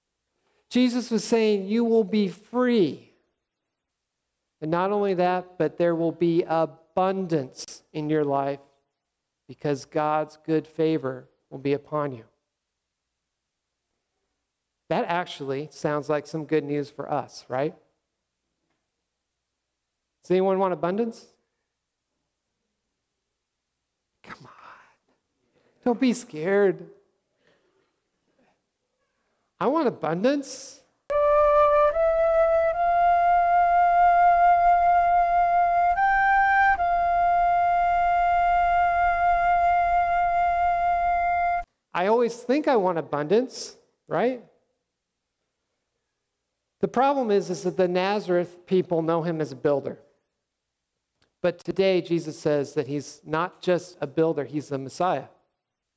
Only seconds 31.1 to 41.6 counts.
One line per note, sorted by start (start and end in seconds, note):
31.10 31.91 D5
31.92 32.73 E5
32.73 35.95 F5
35.95 36.76 G5
36.77 41.63 F5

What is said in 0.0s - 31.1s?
Jesus was saying, You will be free. And not only that, but there will be abundance in your life because God's good favor will be upon you. That actually sounds like some good news for us, right? Does anyone want abundance? Come on. Don't be scared. I want abundance.